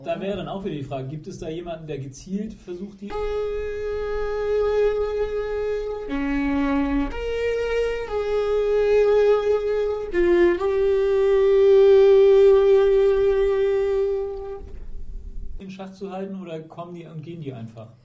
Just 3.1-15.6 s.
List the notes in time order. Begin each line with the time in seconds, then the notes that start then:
3.10 G#4
6.08 C#4
7.11 A#4
8.08 G#4
10.13 F4
10.58 G4